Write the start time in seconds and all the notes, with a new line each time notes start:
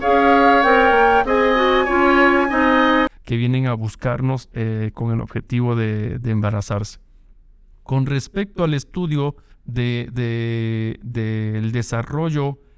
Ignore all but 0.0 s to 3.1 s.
0.00 C#4 G#4 C#5 F5
0.62 C4 A#4 G5
0.90 A#3
1.24 C4 G#4 D#5 G#5
1.55 F#4
1.84 C#4 F4 C#5
2.48 C4 D#4 D#5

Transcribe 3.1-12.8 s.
que vienen a buscarnos eh, con el objetivo de, embarazarse. Con respecto al estudio del de, desarrollo